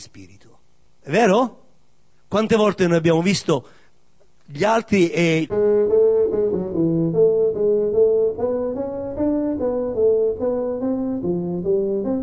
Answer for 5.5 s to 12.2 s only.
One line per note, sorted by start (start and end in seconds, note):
5.50 5.88 G#3
5.88 6.29 A3
6.31 6.51 G#3
6.52 6.72 F#3
6.74 7.13 E3
7.13 7.54 A3
7.54 7.92 G#3
7.92 8.33 A3
8.38 8.74 B3
8.74 9.15 C#4
9.16 9.57 D4
9.59 9.94 B3
9.94 10.35 A3
10.39 10.80 B3
10.80 11.21 C4
11.23 11.63 F3
11.64 12.04 G3
12.04 12.23 C4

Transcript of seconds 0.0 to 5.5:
spirito. È vero? Quante volte noi abbiamo visto gli altri e